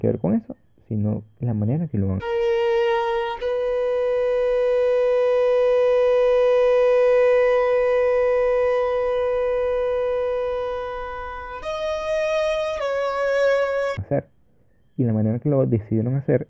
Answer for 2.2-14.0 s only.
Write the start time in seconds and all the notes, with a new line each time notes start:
2.20 A#4
3.41 B4
11.62 D#5
12.80 C#5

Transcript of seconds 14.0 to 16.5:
a hacer. Y la manera que lo decidieron hacer